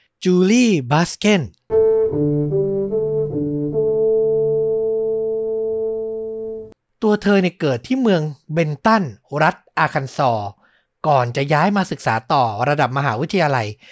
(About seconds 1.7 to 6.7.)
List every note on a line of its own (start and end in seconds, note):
1.70 2.10 A3
2.11 2.50 D3
2.50 2.90 G3
2.90 3.30 A3
3.32 3.71 D3
3.71 6.72 A3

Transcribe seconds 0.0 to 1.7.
จูลี่บัสกิน